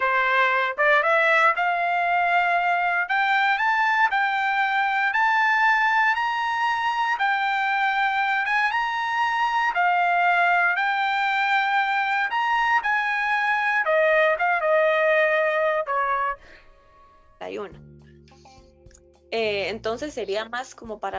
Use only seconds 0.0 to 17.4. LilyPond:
\new Staff \with { instrumentName = "trumpet" } { \time 4/4 \tempo 4 = 117 c''4. d''8 e''4 f''4~ | f''2 g''4 a''4 | g''2 a''2 | ais''2 g''2~ |
g''8 gis''8 ais''2 f''4~ | f''4 g''2. | ais''4 gis''2 dis''4 | f''8 dis''2~ dis''8 cis''4 | }